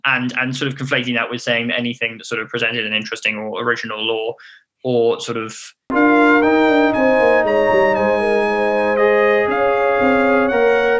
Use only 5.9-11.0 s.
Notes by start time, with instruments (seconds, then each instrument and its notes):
5.90 tuba D4, trombone F4, horn A#4, trumpet F5
6.42 tuba D#4, trombone D#4, trumpet G5
6.68 tuba D4
6.93 tuba C4, horn C5, trumpet G#5
7.19 tuba A#3
7.43 tuba G#3, horn C#5, trumpet A#5
7.72 tuba G3
7.95 tuba G#3, horn C5, trumpet G#5
8.19 horn A#4
8.49 horn C5
8.96 trombone G#4, trumpet D#5
9.47 tuba C#4, horn C#5, trumpet F5
10.00 tuba C4
10.48 tuba A#3, trombone A#4, trumpet F#5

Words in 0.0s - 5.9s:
And and sort of conflating that with saying that anything that sort of presented an interesting or original or or sort of